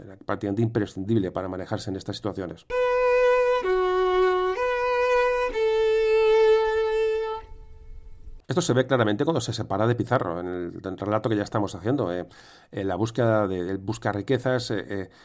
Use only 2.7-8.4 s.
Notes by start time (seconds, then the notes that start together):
2.70 B4
3.63 F#4
4.56 B4
5.53 A4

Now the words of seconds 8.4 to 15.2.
Esto se ve claramente cuando se separa de Pizarro, en el, relato que ya estamos haciendo. Eh, en la búsqueda de, busca riquezas, eh,